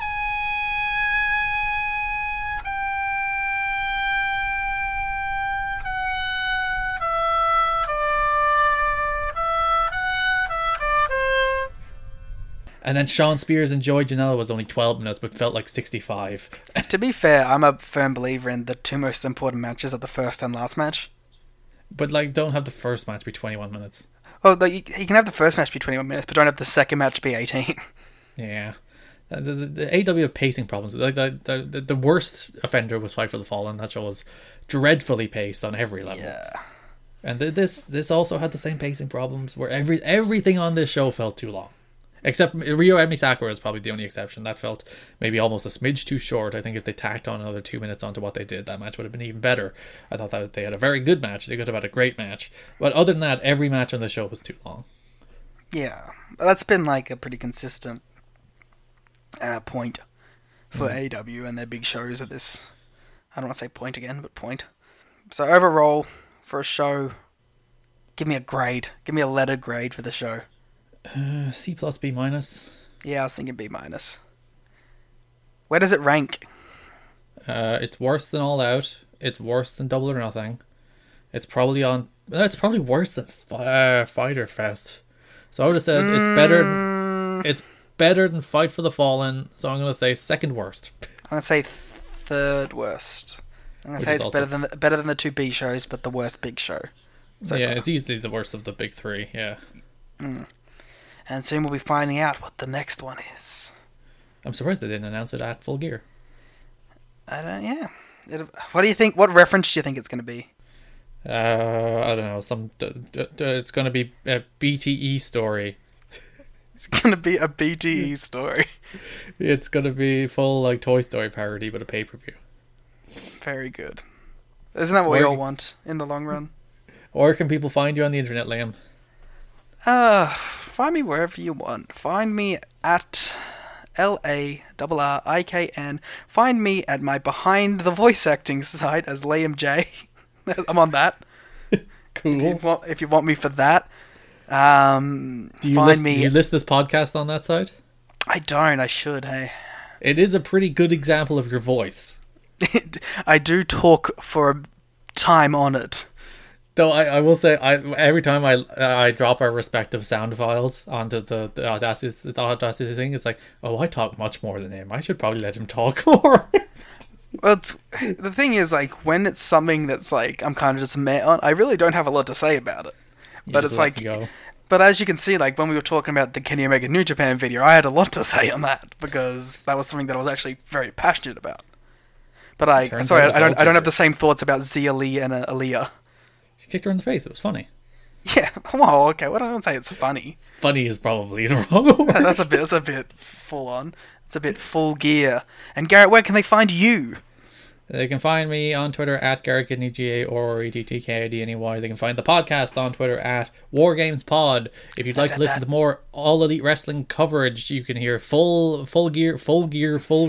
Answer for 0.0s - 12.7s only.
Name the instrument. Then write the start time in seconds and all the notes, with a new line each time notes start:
oboe
0.00 G#5
2.64 G5
5.84 F#5
7.00 E5
7.87 D5
9.35 E5
9.91 F#5
10.49 E5
10.79 D5
11.09 C5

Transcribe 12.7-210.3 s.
and then Shawn Spears and Joey Janela was only 12 minutes, but felt like 65. to be fair, I'm a firm believer in the two most important matches are the first and last match. but like, don't have the first match be 21 minutes. Oh, like, you, you can have the first match be 21 minutes, but don't have the second match be 18. Yeah. Uh, The, the, the AEW have pacing problems. Like the, the the the worst offender was Fight for the Fallen. That show was dreadfully paced on every level. yeah. And th- this this also had the same pacing problems where every everything on this show felt too long. Except Riho Emi Sakura is probably the only exception. That felt maybe almost a smidge too short. I think if they tacked on another two minutes onto what they did, that match would have been even better. I thought that they had a very good match. They could have had a great match. But other than that, every match on the show was too long. Yeah. That's been like a pretty consistent uh, point for AEW and their big shows at this. I don't want to say point again, but point. So overall, for a show, give me a grade. Give me a letter grade for the show. Uh, C plus B minus. Yeah, I was thinking B minus. Where does it rank? Uh, it's worse than All Out. It's worse than Double or Nothing. It's probably on. It's probably worse than uh, Fyter Fest. So I would have said it's better. Mm. It's better than Fight for the Fallen. So I'm gonna say second worst. I'm gonna say third worst. I'm gonna Which say it's also- better than the, better than the two B shows, but the worst big show. So yeah, far. it's easily the worst of the big three. Yeah, and soon we'll be finding out what the next one is. I'm surprised they didn't announce it at Full Gear. I don't. Yeah. It, what do you think? What reference do you think it's gonna be? Uh, I don't know. Some d- d- d- it's gonna be a BTE story. It's gonna be a BTE story. It's gonna be full like Toy Story parody, but a pay per view. Very good. Isn't that what we all want in the long run? Or can people find you on the internet, Liam? Uh, find me wherever you want. Find me at L A R R I K N. Find me at my behind the voice acting site as Liam J. I'm on that. If you Cool. want, if you want me for that. Um, Do you find list, me. do you list this podcast on that site? I don't. I should. Hey, It is a pretty good example of your voice. I do talk for a time on it. Though I, I will say, I every time I I drop our respective sound files onto the, the Audacity the Audacity thing, it's like, oh, I talk much more than him. I should probably let him talk more. Well, the thing is, like, when it's something that's like I'm kind of just meh on, I really don't have a lot to say about it. You But it's like, but as you can see, like when we were talking about the Kenny Omega New Japan video, I had a lot to say on that because that was something that I was actually very passionate about. But I, sorry, I, I don't, I don't have the same thoughts about Xia Li and uh, Aliyah. She kicked her in the face. It was funny. Yeah, well, okay, well, I don't say it's funny. Funny is probably the wrong word. that's a bit, that's a bit full on. It's a bit full gear. And Garrett, where can they find you? They can find me on Twitter at Garrett Kidney G A or E T T K I D N E Y. They can find the podcast on Twitter at WarGamesPod. If you'd like to listen that. to more All Elite Wrestling coverage, you can hear full full gear full gear full